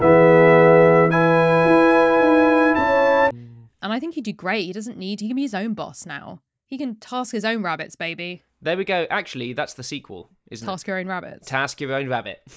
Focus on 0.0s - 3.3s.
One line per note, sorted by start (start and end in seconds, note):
0.00 1.64 E3
0.00 1.10 B3
0.00 1.11 G#4
0.00 1.10 E5
1.10 3.30 E4
1.10 2.76 B4
1.10 2.75 G#5
1.64 2.19 E4
2.19 2.74 D#4
2.75 3.31 C#4
2.75 3.31 C#5
2.75 3.30 A5